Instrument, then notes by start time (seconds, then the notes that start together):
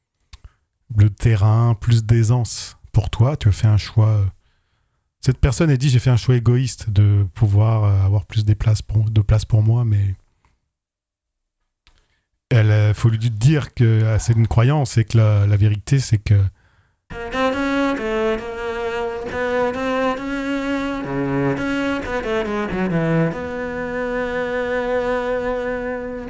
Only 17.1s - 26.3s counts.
cello
17.11 A#3
17.32 C4
17.53 C#4
17.98 A3
18.38 A#3
19.32 B3
19.74 C4
20.17 C#4
21.04 C#3
21.57 C#4
22.05 B3
22.23 A3
22.45 G#3
22.71 F#3
22.90 E3
23.32 B3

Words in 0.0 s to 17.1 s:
de terrain, plus d'aisance pour toi. Tu as fait un choix. euh, Cette personne a dit j'ai fait un choix égoïste de pouvoir euh, avoir plus de place pour moi, mais elle euh, faut lui dire que c'est une croyance et que la, vérité c'est que